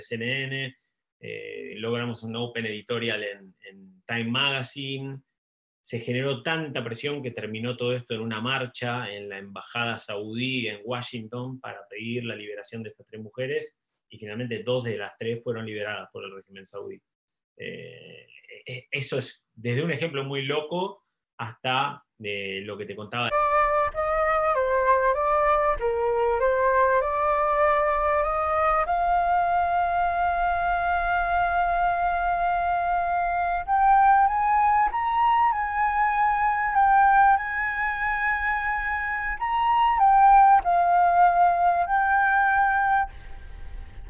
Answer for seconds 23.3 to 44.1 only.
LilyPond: \new Staff \with { instrumentName = "flute" } { \time 4/4 \tempo 4 = 97 d''4 dis''4 c''4 d''4 | ais'4 c''4 d''2 | dis''4 f''2.~ | f''1~ |
f''8. g''4 gis''4 ais''4 gis''16~ | gis''4.~ gis''16 g''4 gis''4~ gis''16~ | gis''2 ais''4 g''4 | f''2 g''2 | }